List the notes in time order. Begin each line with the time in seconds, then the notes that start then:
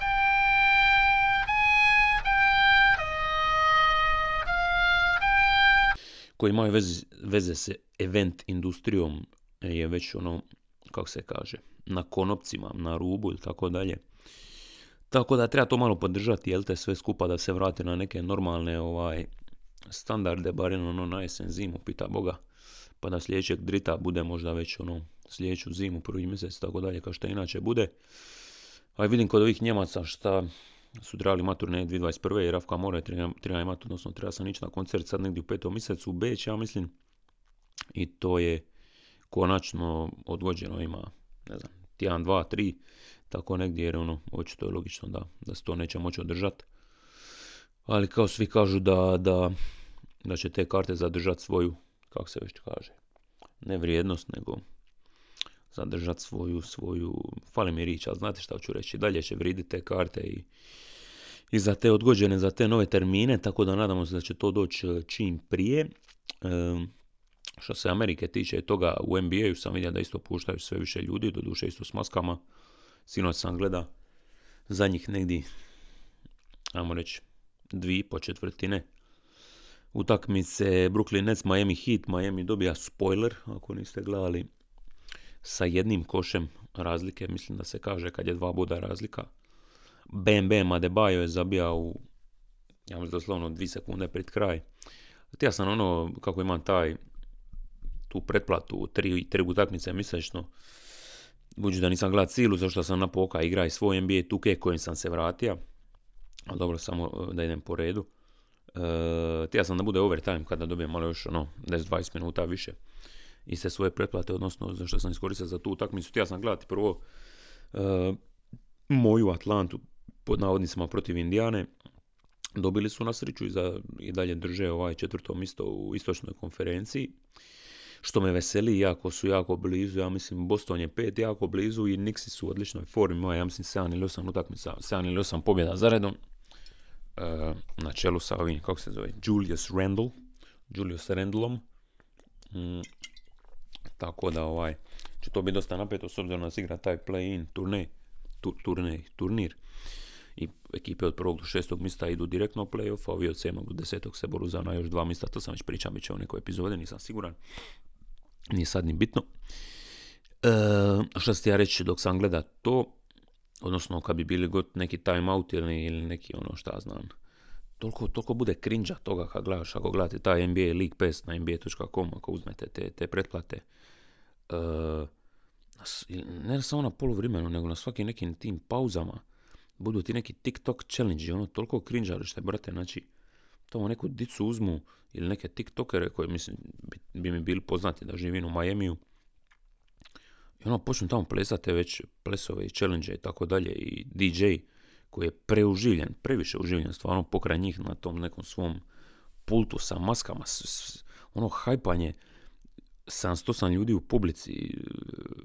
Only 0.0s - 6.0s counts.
0.00 G5
1.46 G#5
2.24 G5
2.97 D#5
4.46 F5
5.20 G5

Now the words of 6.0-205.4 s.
koji imaju veze, veze se event industrijom je već ono, kako se kaže, na konopcima, na rubu ili tako dalje. Tako da treba to malo podržati, jel te sve skupa da se vrati na neke normalne ovaj standarde, barem ono na jesen zimu, pita Boga, pa da sljedećeg drita bude možda već ono sljedeću zimu, prvi mjesec, tako dalje, kao što inače bude. A vidim kod ovih Njemaca šta su trebali maturne 2021. i Rafka mora treba imati, odnosno treba sam ići na koncert sad negdje u petom mjesecu u Beć, ja mislim. I to je konačno odgođeno, ima ne znam, tjedan, dva, tri, tako negdje, jer ono, očito je logično da, da se to neće moći održati. Ali kao svi kažu da, da, da će te karte zadržati svoju, kako se već kaže, ne vrijednost, nego zadržati svoju, svoju, fali mi rič, ali znate šta ću reći, dalje će vrijediti te karte i, i za te odgođene, za te nove termine, tako da nadamo se da će to doći e, čim prije. Što se Amerike tiče toga, u NBA-u sam vidio da isto puštaju sve više ljudi, doduše isto s maskama. Sinoć sam gleda njih negdje, ajmo reći, dvi po četvrtine utakmice Brooklyn Nets, Miami Heat. Miami dobija spoiler, ako niste gledali, sa jednim košem razlike. Mislim da se kaže kad je dva boda razlika. Bam Bam Adebayo je zabijao u, ja mislim doslovno dvi sekunde pred kraj. Ja sam ono, kako imam taj tu pretplatu, tri, tri utakmice mjesečno, budući da nisam gledao cilu, zašto sam na poka igra i svoj NBA 2K kojim sam se vratio, ali dobro, samo e, da idem po redu. E, tija sam da bude overtime kada dobijem malo još ono, 10-20 minuta više i sve svoje pretplate, odnosno zašto sam iskoristio za tu utakmicu. Htio sam gledati prvo e, moju Atlantu pod navodnicima protiv Indijane. Dobili su na sriću i, za, i dalje drže ovaj četvrto mjesto u istočnoj konferenciji što me veseli, jako su jako blizu, ja mislim Boston je pet jako blizu i Nixi su u odličnoj formi, ja mislim 7 ili 8 utakmica, 7 ili 8 pobjeda zaredom, e, na čelu sa ovim, kako se zove, Julius Randle, Julius Randlom, mm, tako da ovaj, će to biti dosta napeto s obzirom da se igra taj play-in turnej, turnej, turnir i ekipe od prvog do šestog mjesta idu direktno u playoff, a ovi od sedmog do desetog se boru za na još dva mjesta, to sam već pričam, bit će u nekoj epizode, nisam siguran. Nije sad ni bitno. E, šta ste ja reći dok sam gleda to, odnosno kad bi bili god neki timeout ili, ili neki ono šta znam, toliko, toliko bude krinđa toga kad gledaš, ako gledate taj NBA League Pass na nba.com, ako uzmete te, te pretplate, ne samo na poluvremenu, nego na svakim nekim tim pauzama, budu ti neki TikTok challenge, ono toliko što brate, znači, tamo neku dicu uzmu ili neke tiktokere koji mislim bi, mi bili poznati da živim u Majemiju i ono počnu tamo plesati već plesove i challenge i tako dalje i DJ koji je preuživljen, previše uživljen, stvarno pokraj njih na tom nekom svom pultu sa maskama, ono hajpanje, 708 ljudi u publici,